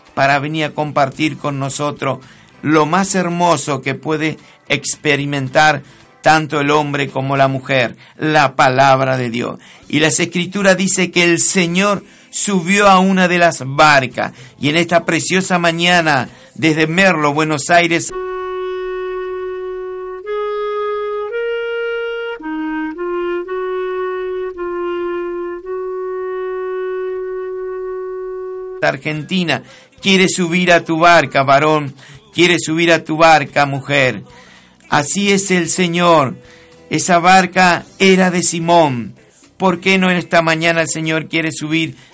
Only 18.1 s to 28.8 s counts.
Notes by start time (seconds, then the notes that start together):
18.10 F#4
20.23 G#4
21.30 A#4
22.39 D#4
22.95 F4
23.44 F#4
24.54 F4
25.61 F#4